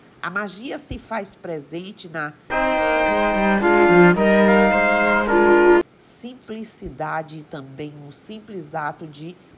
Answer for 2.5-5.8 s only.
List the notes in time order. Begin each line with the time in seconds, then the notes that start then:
2.50 C4 D#4 C5 G5
2.77 A#3
3.08 G#3
3.34 G3
3.60 G#3 D4 F4 F5
3.89 F3
4.15 G3 D#4 A#4 D#5
4.46 F5
4.70 G#3 C5
5.27 D4 F4 A#4